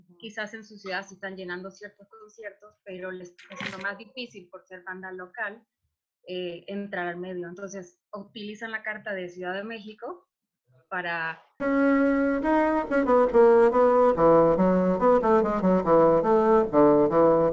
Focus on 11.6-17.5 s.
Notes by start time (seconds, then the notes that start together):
11.60 C#4
12.42 D#4
12.89 C#4
13.05 B3
13.32 A#3
13.71 B3
14.16 E3
14.56 F#3
14.98 B3
15.22 A3
15.42 G#3
15.61 F#3
15.84 E3
16.22 A3
16.71 D3
17.09 E3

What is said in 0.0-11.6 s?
quizás en su ciudad se están llenando ciertos conciertos, pero les está siendo más difícil por ser banda local eh, entrar al medio. Entonces, utilizan la carta de Ciudad de México para,